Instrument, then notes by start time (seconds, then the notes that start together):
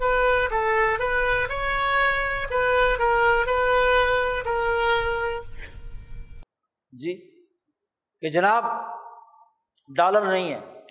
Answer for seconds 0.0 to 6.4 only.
oboe
0.00 B4
0.50 A4
0.99 B4
1.49 C#5
2.50 B4
2.98 A#4
3.46 B4
4.45 A#4